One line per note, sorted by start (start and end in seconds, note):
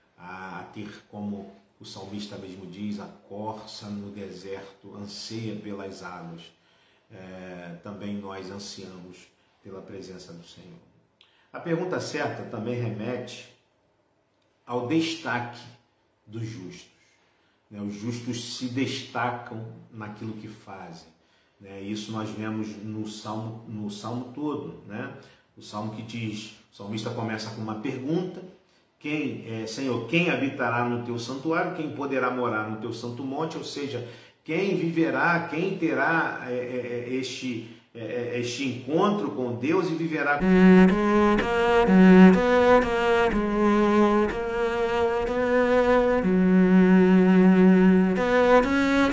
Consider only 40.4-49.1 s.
40.40 40.88 F#3
40.90 41.38 G#3
41.41 41.87 A#3
41.87 42.34 F#3
42.34 42.82 B3
42.82 43.30 A#3
43.32 44.29 G#3
44.30 45.27 A#3
45.27 46.22 B3
46.22 48.16 F#3
48.16 48.63 B3
48.63 49.12 C#4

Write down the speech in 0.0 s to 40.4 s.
a ter como o salmista mesmo diz, a corça no deserto anseia pelas águas. É, também nós ansiamos pela presença do Senhor. A pergunta certa também remete ao destaque dos justos. Né? Os justos se destacam naquilo que fazem. Né? Isso nós vemos no salmo, no salmo todo. Né? O salmo que diz, o salmista começa com uma pergunta, quem, é, Senhor, quem habitará no teu santuário, quem poderá morar no teu santo monte, ou seja, quem viverá, quem terá é, é, é este, é, é, este encontro com Deus e viverá